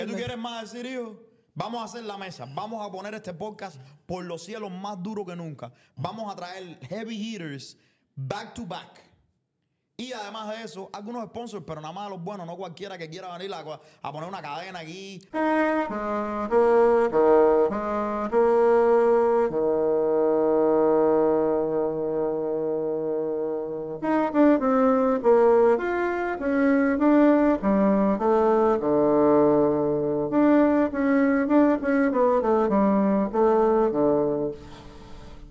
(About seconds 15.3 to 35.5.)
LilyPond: \new Staff \with { instrumentName = "bassoon" } { \time 4/4 \tempo 4 = 100 dis'4 gis4 ais4 dis4 | gis4 ais2 dis4~ | dis1~ | dis2~ dis8 dis'8 d'8 c'8~ |
c'8 ais4 f'4 cis'4 d'8~ | d'8 g4 a4 d4.~ | d4 d'4 cis'4 d'8 cis'8 | b8 a8 g4 a4 d4 | }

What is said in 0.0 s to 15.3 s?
¿Qué tú quieres más decir, hijo? Vamos a hacer la mesa. Vamos a poner este podcast por los cielos más duro que nunca. Vamos a traer heavy hitters back to back. Y además de eso, algunos sponsors, pero nada más los buenos, no cualquiera que quiera venir a, a poner una cadena aquí.